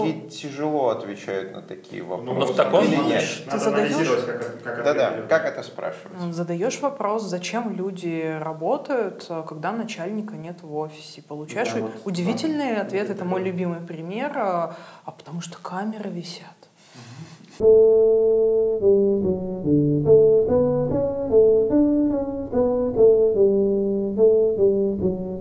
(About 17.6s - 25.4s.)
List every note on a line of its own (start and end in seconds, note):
17.60 18.80 A3
18.80 19.21 G3
19.23 19.63 F#3
19.63 20.04 D3
20.05 20.46 A3
20.48 20.89 B3
20.90 21.30 C#4
21.30 21.69 A3
21.69 22.10 D4
22.10 22.51 C#4
22.52 22.93 B3
22.96 23.34 A3
23.34 24.16 G3
24.16 24.57 A3
24.57 24.98 G3
25.01 25.41 F#3